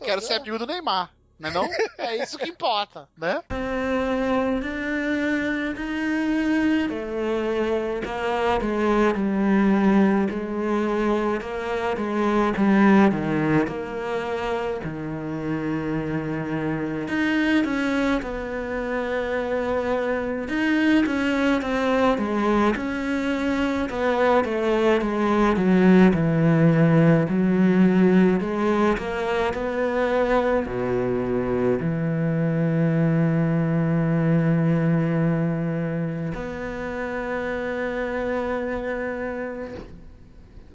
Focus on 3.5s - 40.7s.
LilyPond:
\new Staff \with { instrumentName = "cello" } { \time 4/4 \tempo 4 = 53 c'4 d'4 dis'4 a4 | ais8 gis8 g4 gis4 ais8 gis8 | g8 dis8 ais4 dis2 | dis'8 cis'8 b2 dis'8 cis'8 |
c'8 gis8 cis'4 b8 a8 gis8 fis8 | e4 fis4 gis8 ais8 b4 | b,4 e2.~ | e4 b2. | }